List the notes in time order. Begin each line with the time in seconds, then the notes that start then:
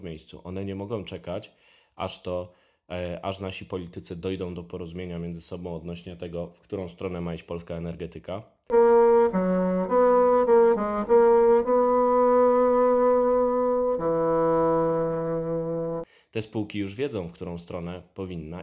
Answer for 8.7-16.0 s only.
8.70 A#3
9.32 F#3
9.88 B3
10.46 A#3
10.75 G#3
11.07 A#3
11.64 B3
13.98 E3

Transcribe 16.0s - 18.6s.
Te spółki już wiedzą, w którą stronę powinna